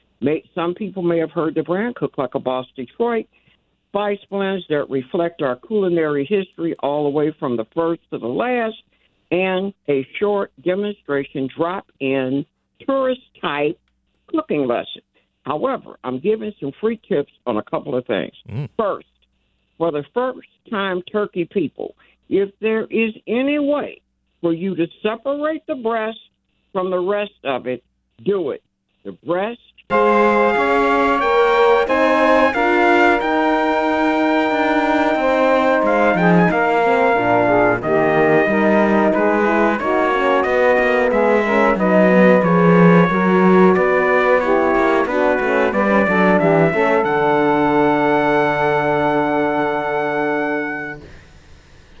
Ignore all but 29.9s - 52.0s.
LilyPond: <<
  \new Staff \with { instrumentName = "trumpet" } { \time 4/4 \tempo 4 = 91 f''2 g''4 gis''4 | f''4 g''2.~ | g''4 f''8 g''16 gis''16 f''2 | dis''2 b'4 cis''4 |
dis''4 e''4 dis''4 cis''4~ | cis''4 d''4 cis''4 b'4 | d''4 e''4 fis''2~ | fis''1 | }
  \new Staff \with { instrumentName = "saxophone" } { \time 4/4 c''4 cis''2 c''4 | ais'1 | c''4. gis'8 ais'4. gis'8 | g'4 ais'4 gis'4 fis'4~ |
fis'4 gis'8 ais'8 b'2 | ais'4 b'4 g'4 fis'4 | b'8 a'8 g'8 a'2~ a'8~ | a'1 | }
  \new Staff \with { instrumentName = "horn" } { \time 4/4 gis'2 ais'4 dis'4 | f'4 dis'2.~ | dis'2~ dis'8 c'8 d'4 | ais4 dis'4. e'8 dis'8 cis'8 |
b4. cis'8 dis'8 b8 gis'4 | fis'2 e'4 d'8 cis'8 | b16 cis'16 d'4 cis'8 d'2~ | d'1 | }
  \new Staff \with { instrumentName = "cello" } { \time 4/4 gis4 cis'4 ais4 c'4 | d'4 dis'2 d'4 | c'4 gis8 f8 ais4 ais,4 | dis4 g4 gis4 ais4 |
b8 ais8 gis4 fis4 f4 | fis4 b4. ais8 b8 a8 | g8 fis8 e8 a8 d2~ | d1 | }
>>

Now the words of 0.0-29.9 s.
May, some people may have heard the brand Cook Like a Boss Detroit. Spice blends that reflect our culinary history all the way from the first to the last, and a short demonstration drop in tourist type cooking lesson. However, I'm giving some free tips on a couple of things. First, for the first time turkey people, if there is any way for you to separate the breast from the rest of it, do it. The breast